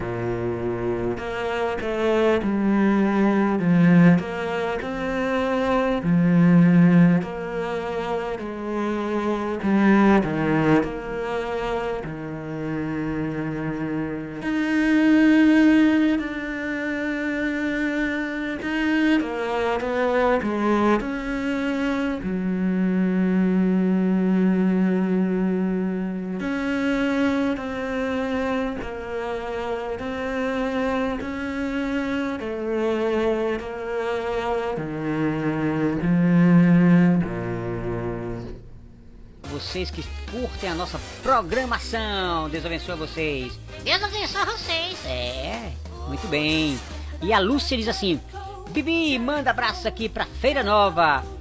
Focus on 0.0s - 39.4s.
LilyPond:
\new Staff \with { instrumentName = "cello" } { \time 4/4 \tempo 4 = 50 ais,4 ais8 a8 g4 f8 ais8 | c'4 f4 ais4 gis4 | g8 dis8 ais4 dis2 | dis'4. d'2 dis'8 |
ais8 b8 gis8 cis'4 fis4.~ | fis2 cis'4 c'4 | ais4 c'4 cis'4 a4 | ais4 dis4 f4 ais,4 | }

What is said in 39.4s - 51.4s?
vocês que curtem a nossa programação. Deus abençoe vocês. Deus abençoe vocês. É, muito bem. E a Lúcia diz assim: Bibi, manda abraço aqui pra Feira Nova.